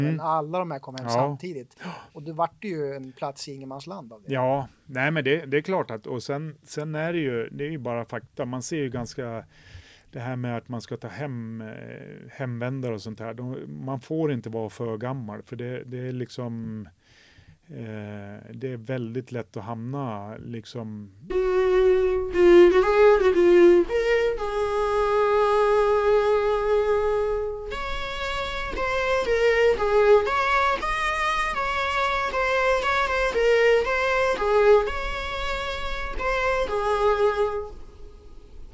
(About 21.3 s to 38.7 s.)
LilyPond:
\new Staff \with { instrumentName = "viola" } { \time 4/4 \tempo 4 = 117 fis'2 f'8. fis'16 gis'8. fis'16 | f'4 ais'4 gis'2~ | gis'1~ | gis'8 cis''2 c''4 ais'8~ |
ais'8 gis'4 cis''4 dis''4. | cis''4. c''4 cis''8 c''8 ais'8~ | ais'8 c''4 gis'4 cis''4.~ | cis''4 c''4 gis'2 | }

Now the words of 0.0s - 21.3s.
men alla de här kom hem Ja. samtidigt. Och det vart ju en plats i ingenmansland av det. Ja, nej men det, det är klart att, och sen, sen är det ju, det är ju bara fakta, man ser ju ganska det här med att man ska ta hem eh, hemvändare och sånt här, de, man får inte vara för gammal för det, det är liksom eh, det är väldigt lätt att hamna liksom